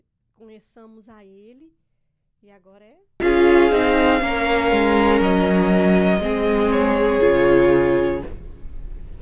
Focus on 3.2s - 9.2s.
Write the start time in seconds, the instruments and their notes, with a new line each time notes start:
3.20 cello C#4, viola F4, violin G#4 F5
3.71 cello C4, viola D#4
4.20 cello A#3, viola C#4, violin A#4
4.71 cello G#3
5.20 cello F#3, violin D#5
6.19 cello G#3, viola C4, violin G#4
6.71 violin C#5
7.20 cello C#3, viola F4